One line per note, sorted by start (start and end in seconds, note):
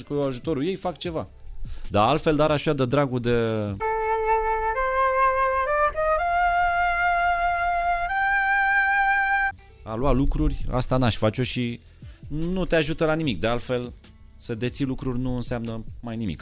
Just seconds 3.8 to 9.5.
3.80 4.74 A4
4.74 5.66 C5
5.66 5.90 D5
5.94 6.18 D#5
6.18 8.08 F5
8.08 9.51 G5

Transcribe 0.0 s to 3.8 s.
cu ajutorul ei fac ceva. Dar altfel, dar așa de dragul de